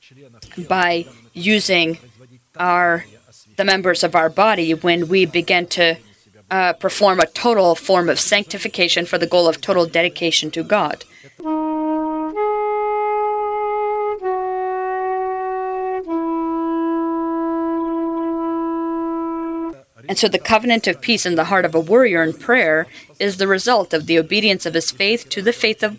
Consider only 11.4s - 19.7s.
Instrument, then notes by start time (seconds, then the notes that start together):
saxophone
11.40 D#4
12.32 G#4
14.17 F#4
16.02 E4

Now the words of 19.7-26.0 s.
And so the covenant of peace in the heart of a warrior in prayer is the result of the obedience of his faith to the faith of